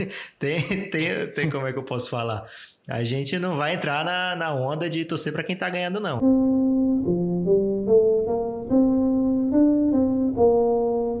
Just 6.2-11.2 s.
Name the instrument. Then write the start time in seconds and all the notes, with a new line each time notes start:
tuba
6.20 C4
7.05 F3
7.45 G3
7.86 A3
8.27 A#3
8.70 C4
9.51 D4
9.92 C4
10.36 A#3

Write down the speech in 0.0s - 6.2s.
tem, tem, tem, como é que eu posso falar? A gente não vai entrar na, na onda de torcer para quem tá ganhando, não.